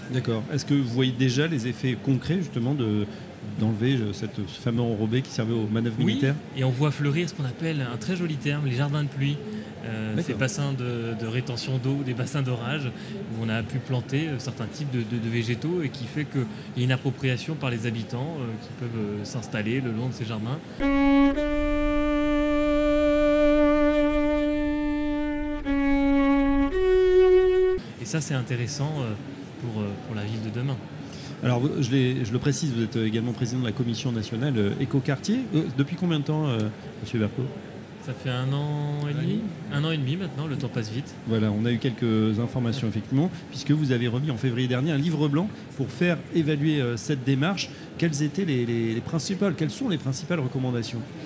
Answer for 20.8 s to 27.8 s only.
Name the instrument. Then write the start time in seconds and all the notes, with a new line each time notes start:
viola
20.80 C#4
21.35 D4
25.64 C#4
26.71 F#4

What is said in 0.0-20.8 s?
D'accord. Est-ce que vous voyez déjà les effets concrets justement de, d'enlever euh, cette, ce fameux enrobé qui servait aux manœuvres oui, militaires? Et on voit fleurir ce qu'on appelle un très joli terme, les jardins de pluie. Euh, ces bassins de, rétention d'eau, des bassins d'orage, où on a pu planter euh, certains types de, végétaux et qui fait qu'il y a une appropriation par les habitants qui peuvent s'installer le long de ces jardins.